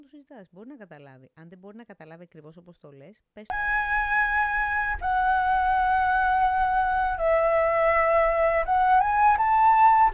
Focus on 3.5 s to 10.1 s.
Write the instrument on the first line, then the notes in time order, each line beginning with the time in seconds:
flute
3.50 G#5
5.00 F#5
7.18 E5
8.65 F#5
9.00 G#5
9.37 A5